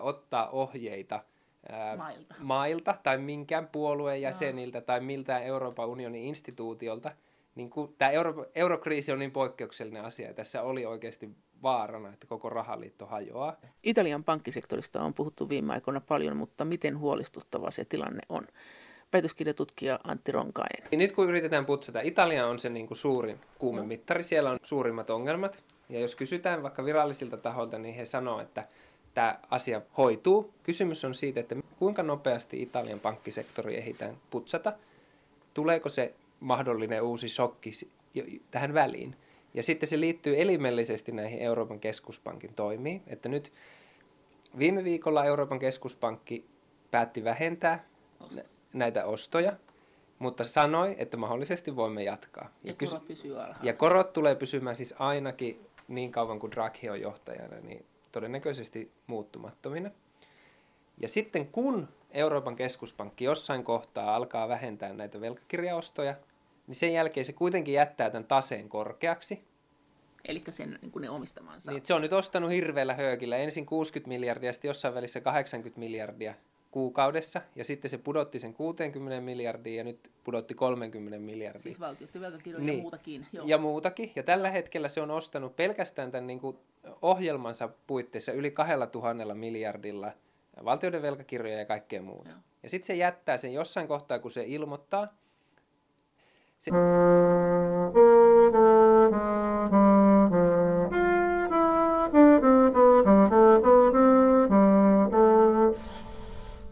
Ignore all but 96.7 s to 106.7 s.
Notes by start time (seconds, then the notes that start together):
96.70 F3
97.93 A#3
98.51 A3
99.10 G#3
99.70 G3
100.29 F3
100.90 F4
101.49 E4
102.12 D4
102.41 C4
102.73 B3
103.04 G3
103.29 A3
103.62 B3
103.92 C4
104.49 G3
105.11 A3